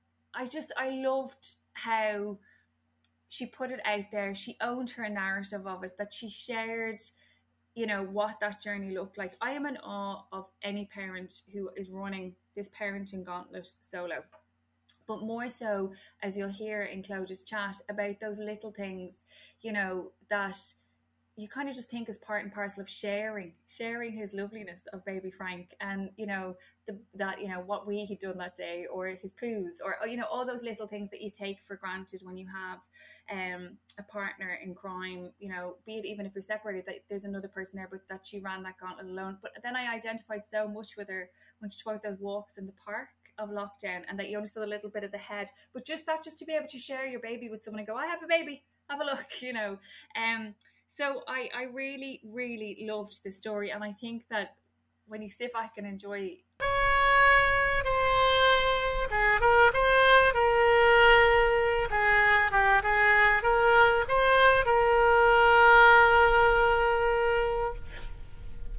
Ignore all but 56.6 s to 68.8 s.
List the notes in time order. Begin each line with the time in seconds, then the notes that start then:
56.60 C#5
57.84 C5
59.10 G#4
59.40 A#4
59.73 C5
60.34 A#4
61.90 G#4
62.51 G4
62.82 G#4
63.42 A#4
64.08 C5
64.65 A#4